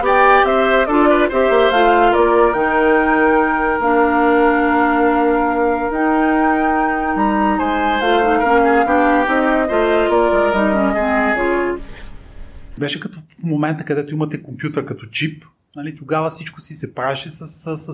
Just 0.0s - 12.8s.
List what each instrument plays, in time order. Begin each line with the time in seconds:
0.00 bassoon B3, clarinet G4, oboe D5
0.06 flute G5
0.43 bassoon C4, oboe C5, flute E5
0.85 bassoon D4, clarinet F4, oboe A4, flute D5
1.09 oboe B4
1.28 bassoon C4, clarinet G4, oboe C5, flute E5
1.49 bassoon A#3
1.70 bassoon A3, clarinet F4, flute F5
2.11 bassoon A#3, oboe A#4, flute D5
2.53 bassoon D#3, clarinet D#4, flute G5
3.79 bassoon A#3, clarinet D4, flute F5
5.90 bassoon D#4, clarinet D#4, flute G5
7.15 bassoon G3, flute A#5
7.58 bassoon G#3, oboe C5, flute G#5
8.00 bassoon A3, clarinet F4, flute F5
8.22 clarinet D#4
8.39 bassoon A#3, clarinet C#4, oboe A#4
8.64 oboe G#4
8.84 bassoon B3, clarinet D4, oboe G4
9.24 bassoon C4, clarinet D#4, flute D#5
9.68 bassoon A3, clarinet F4, oboe C5
10.09 bassoon A#3, oboe A#4, flute D5
10.32 bassoon G#3
10.52 bassoon G3, clarinet D#4, flute D#5
10.73 clarinet C#4
10.93 bassoon G#3, clarinet C4, oboe G#4
11.34 bassoon C#3, clarinet F4, flute C#5